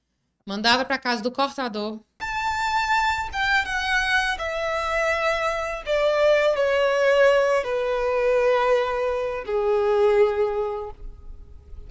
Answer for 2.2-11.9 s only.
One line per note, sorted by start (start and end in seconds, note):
2.20 3.28 A5
3.32 3.65 G5
3.65 4.37 F#5
4.38 5.82 E5
5.86 6.55 D5
6.55 7.63 C#5
7.63 9.44 B4
9.45 10.90 G#4